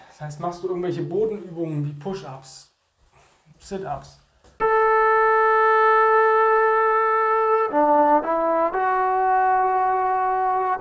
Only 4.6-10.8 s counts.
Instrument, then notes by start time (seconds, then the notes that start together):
trombone
4.60 A4
7.71 D4
8.23 E4
8.72 F#4